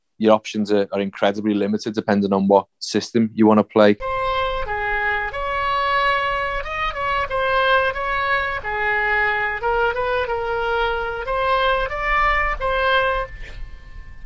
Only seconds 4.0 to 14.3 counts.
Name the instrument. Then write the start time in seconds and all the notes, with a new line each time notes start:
oboe
4.00 C5
4.66 G#4
5.32 C#5
6.63 D#5
6.93 C#5
7.29 C5
7.94 C#5
8.63 G#4
9.61 A#4
9.94 B4
10.27 A#4
11.26 C5
11.89 D5
12.60 C5